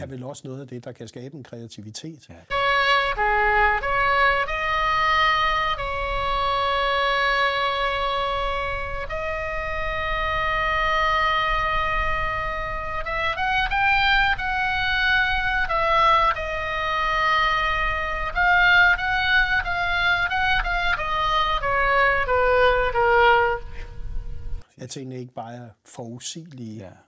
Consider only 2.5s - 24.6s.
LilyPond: \new Staff \with { instrumentName = "oboe" } { \time 4/4 \tempo 4 = 91 cis''4 gis'4 cis''4 dis''4~ | dis''4 cis''2.~ | cis''2 dis''2~ | dis''1 |
e''8 fis''8 g''4 fis''2 | e''4 dis''2. | f''4 fis''4 f''4 fis''8 f''8 | dis''4 cis''4 b'4 ais'4 | }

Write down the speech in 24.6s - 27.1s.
at tingene ikke bare er forudsigelige ja.